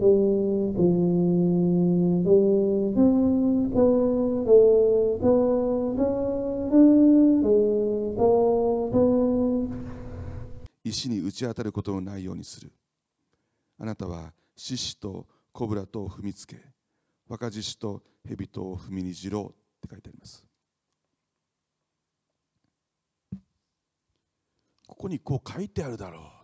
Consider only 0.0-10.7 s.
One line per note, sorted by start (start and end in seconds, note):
0.00 0.74 G3
0.77 2.25 F3
2.25 2.95 G3
2.95 3.69 C4
3.74 4.45 B3
4.45 5.20 A3
5.22 5.96 B3
5.97 6.70 C#4
6.70 7.42 D4
7.42 8.16 G#3
8.18 8.92 A#3
8.92 9.66 B3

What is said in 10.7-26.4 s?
石に打ち当たることのないようにする。あなたは獅子とコブラとを踏みつけ若獅子と蛇とを踏みにじろうって書いてあります。ここにこう書いてあるだろ